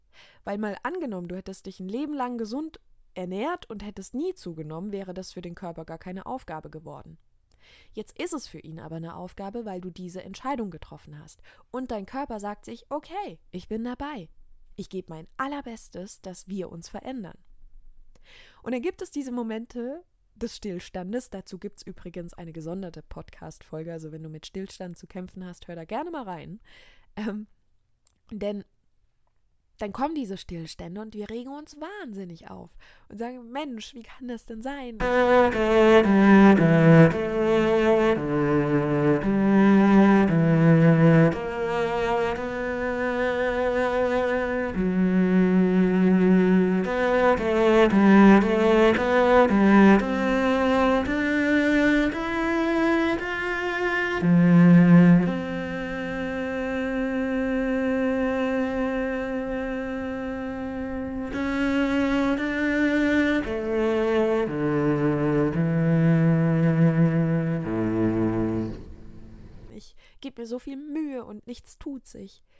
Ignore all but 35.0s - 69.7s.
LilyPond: \new Staff \with { instrumentName = "cello" } { \time 4/4 \tempo 4 = 57 b8 a8 g8 e8 a4 d4 | g4 e4 ais4 b4~ | b4~ b16 fis2 b8 a16~ | a16 g8 a8 b8 g8 c'4 d'8.~ |
d'16 e'4 f'4 f4 c'8.~ | c'1~ | c'4 cis'4 d'4 a4 | d4 e2 a,4 | }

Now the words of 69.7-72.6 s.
Ich gebe mir so viel Mühe und nichts tut sich.